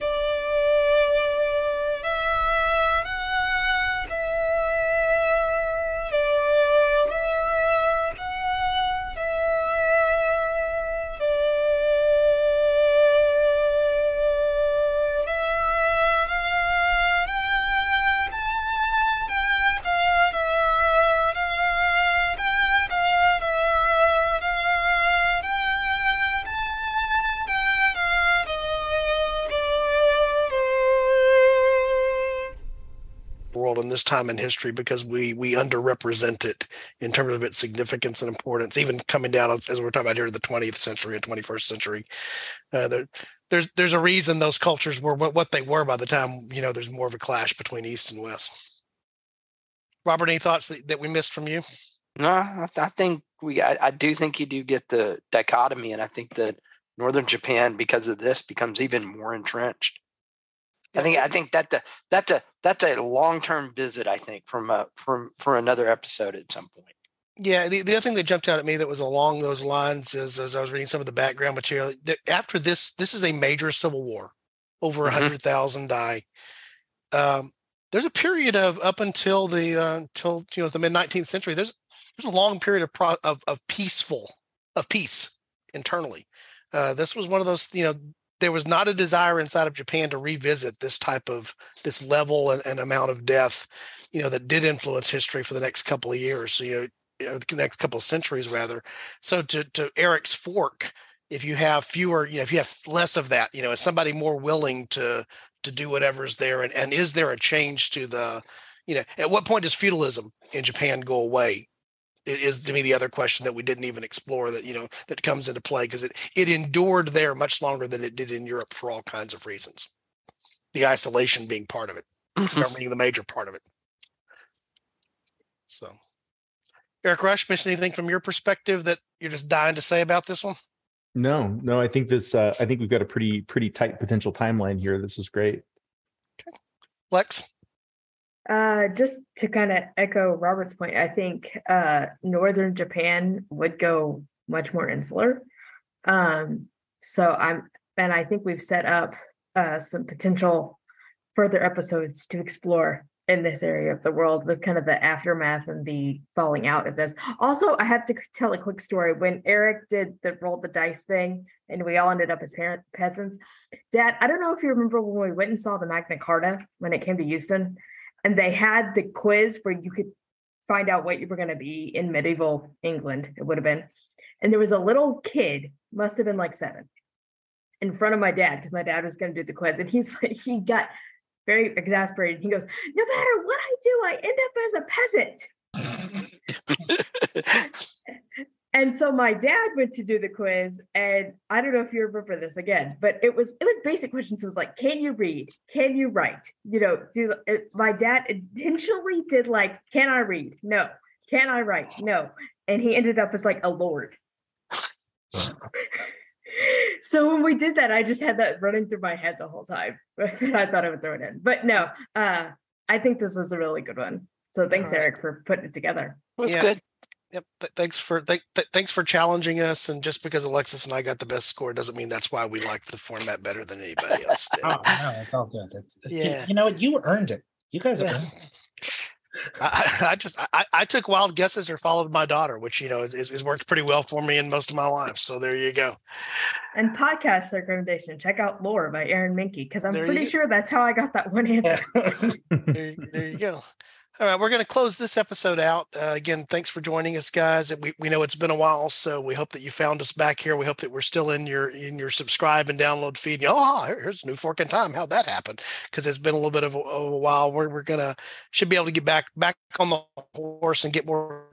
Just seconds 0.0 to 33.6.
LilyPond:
\new Staff \with { instrumentName = "violin" } { \time 4/4 \tempo 4 = 59 d''2 e''4 fis''4 | e''2 d''4 e''4 | fis''4 e''2 d''4~ | d''2. e''4 |
f''4 g''4 a''4 g''8 f''8 | e''4 f''4 g''8 f''8 e''4 | f''4 g''4 a''4 g''8 f''8 | dis''4 d''4 c''2 | }